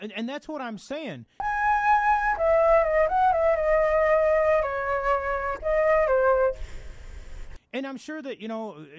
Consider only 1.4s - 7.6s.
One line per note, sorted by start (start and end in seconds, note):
1.40 2.36 G#5
2.37 2.83 E5
2.83 3.07 D#5
3.08 3.32 F#5
3.32 3.55 E5
3.55 4.62 D#5
4.62 5.58 C#5
5.62 6.07 D#5
6.07 6.55 C5